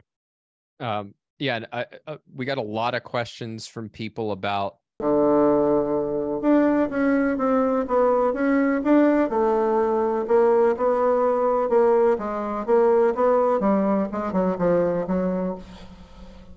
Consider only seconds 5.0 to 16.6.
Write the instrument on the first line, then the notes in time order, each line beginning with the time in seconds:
bassoon
5.00 D3
6.41 D4
6.89 C#4
7.37 C4
7.87 B3
8.33 C#4
8.84 D4
9.29 A3
10.27 A#3
10.76 B3
11.69 A#3
12.18 G#3
12.66 A#3
13.14 B3
13.60 G3
14.12 G#3
14.32 F#3
14.58 F3
15.07 F#3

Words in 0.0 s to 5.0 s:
Um, yeah, I, uh, we got a lot of questions from people about